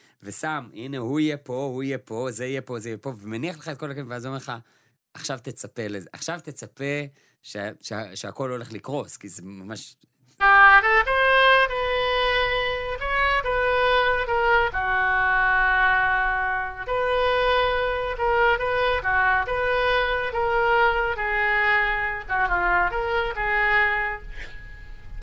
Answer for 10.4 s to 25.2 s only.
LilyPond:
\new Staff \with { instrumentName = "oboe" } { \time 4/4 \tempo 4 = 139 g'4 a'8 c''4. b'4~ | b'2 cis''4 b'4~ | b'4 ais'4 fis'2~ | fis'2. b'4~ |
b'2 ais'4 b'4 | fis'4 b'2 ais'4~ | ais'4 gis'2~ gis'8 fis'8 | f'4 ais'4 gis'2 | }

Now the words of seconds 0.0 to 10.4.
ושם, הנה, הוא יהיה פה, הוא יהיה פה, זה יהיה פה, זה יהיה פה, ומניח לך את כל הכלים, ואז אומר לך, עכשיו תצפה לזה, עכשיו תצפה שה, שה, שהכל הולך לקרוס, כי זה ממש,